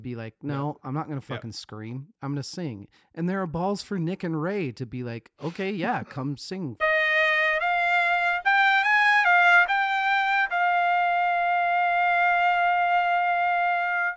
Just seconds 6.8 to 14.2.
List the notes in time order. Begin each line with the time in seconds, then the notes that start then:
6.80 D#5
7.60 F5
8.44 G5
8.84 G#5
9.25 F5
9.68 G5
10.50 F5